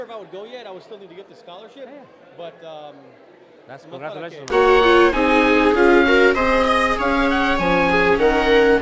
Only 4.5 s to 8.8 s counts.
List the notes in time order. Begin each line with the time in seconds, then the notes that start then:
4.50 A#3 F#4 C#5 F#5
4.83 F4
5.12 C4 D#4 G#4 G#5
5.73 C#4 F4 F5
6.05 F#4 A#4
6.34 C4 G#4 C5 D#5
6.66 D#5
6.98 C#4 C#5 F5
7.30 F#5
7.58 F3 C#4 G#5
7.89 G#4
8.18 D#3 A#4 F#5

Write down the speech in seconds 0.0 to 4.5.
if I would go yet. I would still need to get the scholarship. Yeah. But um, That's congratulations,